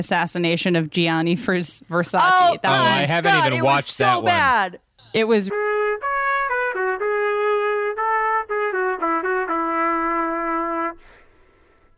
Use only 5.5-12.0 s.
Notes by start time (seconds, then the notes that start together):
5.50 G#4
6.01 C#5
6.49 B4
6.74 F#4
7.00 G#4
7.96 A4
8.49 G#4
8.73 F#4
9.00 E4
9.23 F#4
9.48 E4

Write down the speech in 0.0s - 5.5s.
assassination of Gianni Vers- Versace. Oh, That Oh, I haven't God, even it was watched so that one. bad. It was